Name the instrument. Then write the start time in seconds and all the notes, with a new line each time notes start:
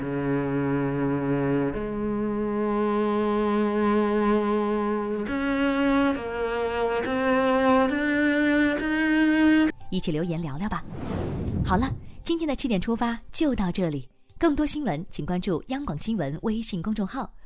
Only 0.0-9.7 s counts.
cello
0.00 C#3
1.73 G#3
5.27 C#4
6.15 A#3
7.05 C4
7.89 D4
8.80 D#4